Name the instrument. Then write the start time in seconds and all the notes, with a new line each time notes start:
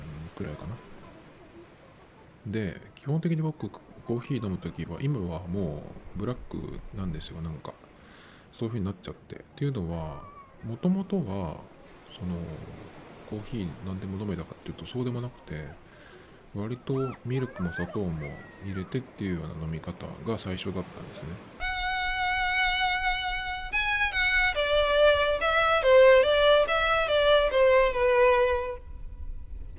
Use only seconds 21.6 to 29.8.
violin
21.60 F#5
23.71 G#5
24.12 F#5
24.54 D5
25.40 E5
25.83 C5
26.23 D5
26.67 E5
27.07 D5
27.51 C5
27.92 B4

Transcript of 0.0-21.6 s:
くらいかな。で基本的に僕コーヒー飲む時は今はもうブラックなんですよなんか。そういう風になっちゃって。っていうのはもともとはそのコーヒー何でも飲めたかっていうとそうでもなくて割とミルクも砂糖も入れてっていうような飲み方が最初だったんですね。